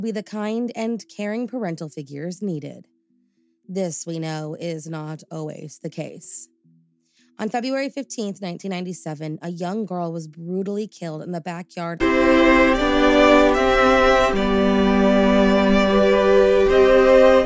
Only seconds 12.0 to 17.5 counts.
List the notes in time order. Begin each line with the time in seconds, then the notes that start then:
12.00 C4 E4 G4 C5
12.74 D4 D5
12.80 B3
13.54 C4 E5
14.32 G3 B3 D5
15.88 G4 B4
16.67 C4 C5 D#5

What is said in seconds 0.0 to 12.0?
be the kind and caring parental figures needed. This, we know, is not always the case. On February 15, 1997, a young girl was brutally killed in the backyard